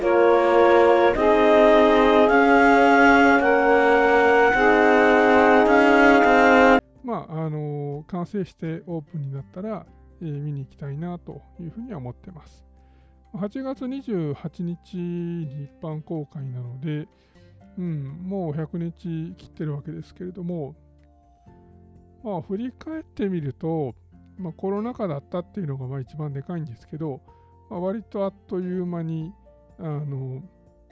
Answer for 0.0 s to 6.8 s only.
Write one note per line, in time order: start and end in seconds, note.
0.00 1.14 A#3
0.00 1.13 F4
0.00 1.14 A#4
0.00 1.15 C#5
1.15 2.29 C4
1.15 2.29 D#4
1.15 3.40 G#4
1.15 2.28 D#5
2.28 3.39 C#4
2.28 4.56 C#4
2.28 3.40 F5
3.39 4.52 A#3
3.39 4.54 A#4
3.39 5.67 F#5
4.54 5.66 C4
4.54 6.79 D#4
4.54 6.79 G#4
5.66 6.22 C#4
5.66 6.79 F5
6.24 6.79 C4